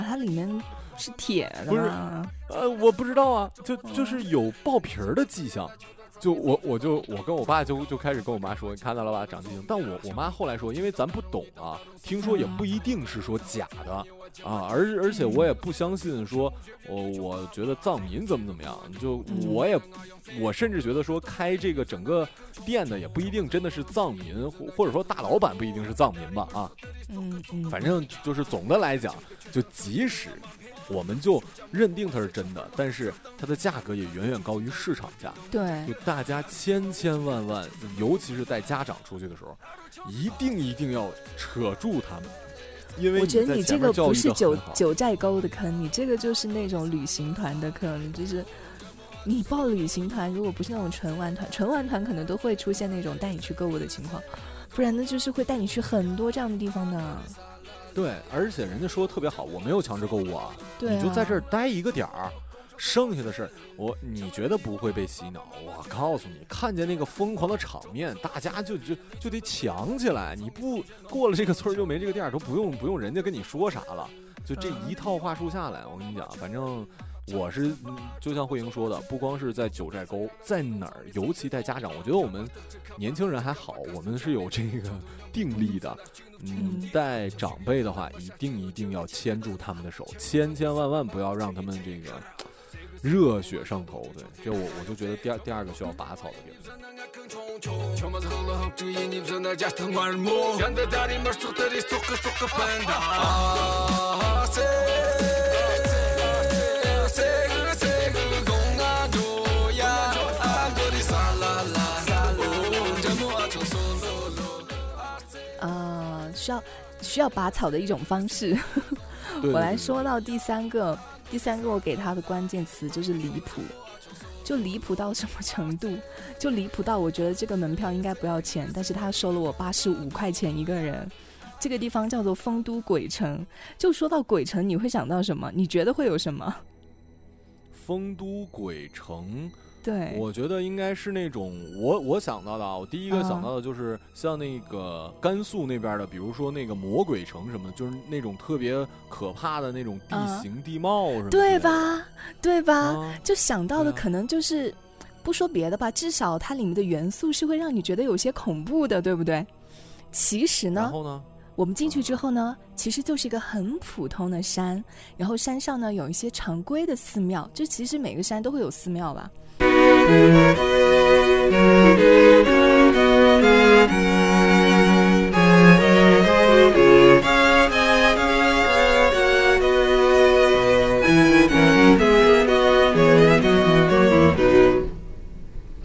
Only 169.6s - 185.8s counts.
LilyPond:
<<
  \new Staff \with { instrumentName = "violin" } { \time 4/4 \tempo 4 = 126 b'4. cis''8 dis''2 | cis''4 b'4 cis''4 dis''4 | f''4 fis''2. | gis''4 dis''2 cis''4 |
f''4 gis''4 f''2 | fis''4 dis''2. | gis''4 fis''4 e''4 dis''4 | cis''8 dis''16 e''16 dis''4 cis''4 b'4 | }
  \new Staff \with { instrumentName = "violin" } { \time 4/4 fis'4 gis'8 ais'8 b'2 | ais'4 gis'4 fis'2 | gis'4 ais'2. | cis''2 c''4 gis'4 |
cis''4 dis''4 cis''2~ | cis''4 b'2.~ | b'4 ais'4 gis'4 fis'4 | gis'4 fis'4. e'8 dis'4 | }
  \new Staff \with { instrumentName = "viola" } { \time 4/4 dis'4 e'4 fis'2~ | fis'8. e'16 dis'4 cis'4 b4~ | b4 cis'2. | gis'4 ais'4 gis'8 fis'8 f'4 |
gis'1 | fis'1 | e'4 cis'4 b2~ | b2 ais4 fis4 | }
  \new Staff \with { instrumentName = "cello" } { \time 4/4 b4 e4 b2 | fis4 gis4 ais4 b4 | gis4 fis2. | f4 fis4 gis4 cis4 |
cis'4 c'4 cis'4 b4 | ais4 b2 b,4 | e8 dis8 e8 fis8 gis8 ais8 b4 | e4 fis8 e8 fis8 e,8 b,4 | }
>>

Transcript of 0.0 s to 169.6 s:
它里面是铁的吗？呃，我不知道啊，就就是有爆皮儿的迹象。就我我就我跟我爸就就开始跟我妈说，你看到了吧，长记性。但我我妈后来说，因为咱不懂啊，听说也不一定是说假的啊，而而且我也不相信说，我我觉得藏民怎么怎么样，就我也我甚至觉得说开这个整个店的也不一定真的是藏民，或或者说大老板不一定是藏民吧啊，嗯嗯，反正就是总的来讲，就即使我们就认定它是真的，但是它的价格也远远高于市场价。对，就大家千千万万，尤其是带家长出去的时候，一定一定要扯住他们，因为我觉得你这个不是九九寨沟的坑，你这个就是那种旅行团的坑，就是你报旅行团，如果不是那种纯玩团，纯玩团可能都会出现那种带你去购物的情况，不然呢就是会带你去很多这样的地方的。对，而且人家说的特别好，我没有强制购物啊，你就在这儿待一个点儿，剩下的事儿我你觉得不会被洗脑？我告诉你，看见那个疯狂的场面，大家就就就得抢起来，你不过了这个村就没这个店，都不用不用人家跟你说啥了，就这一套话术下来，我跟你讲，反正。我是就像慧莹说的，不光是在九寨沟，在哪儿，尤其带家长，我觉得我们年轻人还好，我们是有这个定力的。嗯，带长辈的话，一定一定要牵住他们的手，千千万万不要让他们这个热血上头。对，这我我就觉得第二第二个需要拔草的地方。呃，需要需要拔草的一种方式。我来说到第三个，第三个我给他的关键词就是离谱，就离谱到什么程度？就离谱到我觉得这个门票应该不要钱，但是他收了我八十五块钱一个人。这个地方叫做丰都鬼城。就说到鬼城，你会想到什么？你觉得会有什么？丰都鬼城，对，我觉得应该是那种我我想到的啊，我第一个想到的就是像那个甘肃那边的，比如说那个魔鬼城什么的，就是那种特别可怕的那种地形地貌什么，对吧？对吧？就想到的可能就是不说别的吧，至少它里面的元素是会让你觉得有些恐怖的，对不对？其实呢，然后呢？我们进去之后呢，其实就是一个很普通的山，然后山上呢有一些常规的寺庙，就其实每个山都会有寺庙吧，